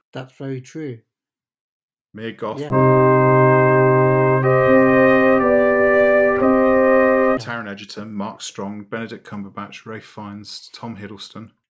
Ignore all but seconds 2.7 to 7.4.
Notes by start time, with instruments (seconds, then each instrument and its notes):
2.70 tuba C3, trombone D#4, horn G4, trumpet C5
4.42 trombone G4, horn C5, trumpet D#5
4.67 tuba C4
5.39 tuba B3, trumpet D5, horn D5
6.39 tuba C4, horn C5, trumpet D#5